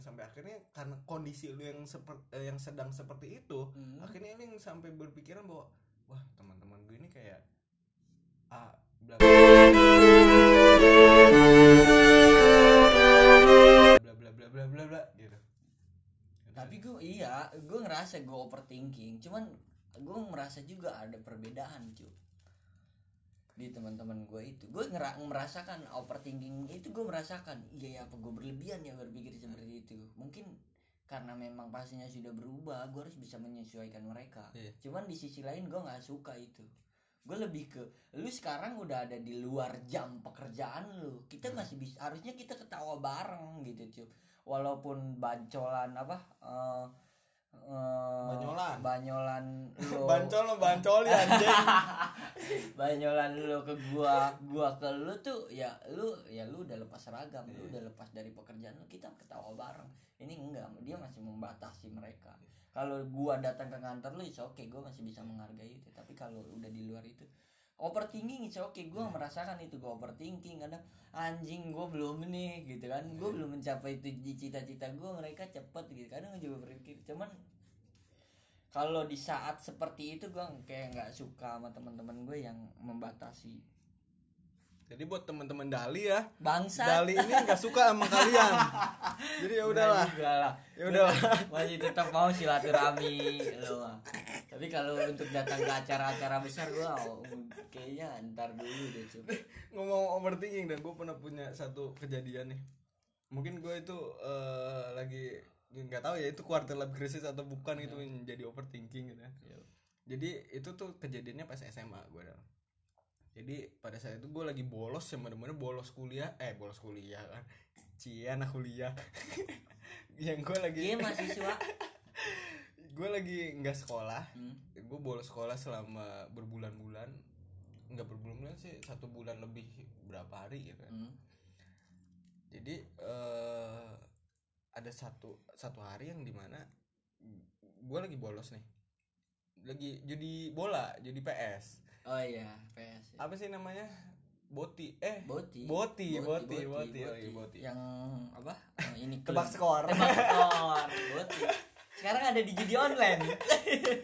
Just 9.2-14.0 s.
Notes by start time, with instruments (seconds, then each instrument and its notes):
9.20 cello A3, viola E4, violin A4 C5
9.71 cello G#3, violin B4 E5
9.99 violin A4
10.26 violin B4
10.54 violin D5
10.79 cello A3, violin A4 C#5
11.30 cello D3, viola D4, violin F#5
11.84 cello D4, viola A4, violin D5
12.39 cello C4
12.91 cello B3, viola G4, violin G5
13.42 cello C4, violin C5 D#5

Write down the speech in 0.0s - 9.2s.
sampai akhirnya karena kondisi lu yang seperti yang sedang seperti itu Hmm. akhirnya lu yang sampai berpikiran bahwa wah teman-teman gue ini kayak ah bla